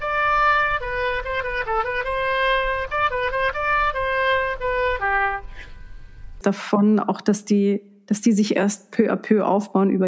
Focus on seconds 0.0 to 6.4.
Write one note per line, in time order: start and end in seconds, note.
0.00 0.80 D5
0.80 1.22 B4
1.24 1.43 C5
1.43 1.64 B4
1.66 1.84 A4
1.84 2.04 B4
2.04 2.87 C5
2.90 3.10 D5
3.10 3.31 B4
3.31 3.52 C5
3.53 3.94 D5
3.94 4.56 C5
4.60 4.99 B4
4.99 5.41 G4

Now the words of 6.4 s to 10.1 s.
davon, auch dass die dass die sich erst peu à peu aufbauen über